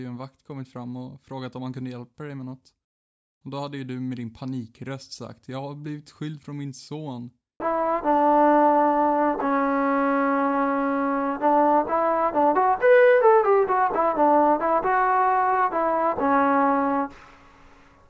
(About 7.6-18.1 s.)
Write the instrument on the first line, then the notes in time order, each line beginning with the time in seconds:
trombone
7.60 E4
8.03 D4
9.40 C#4
11.40 D4
11.88 E4
12.33 D4
12.54 F#4
12.81 B4
13.21 A4
13.44 G4
13.67 F#4
13.94 E4
14.15 D4
14.59 E4
14.83 F#4
15.71 E4
16.19 C#4